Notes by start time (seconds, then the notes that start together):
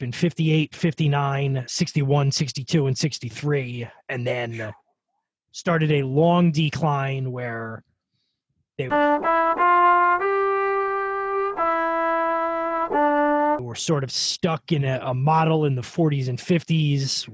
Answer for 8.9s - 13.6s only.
8.90 D4
9.23 E4
9.58 F4
10.20 G4
11.57 E4
12.92 D4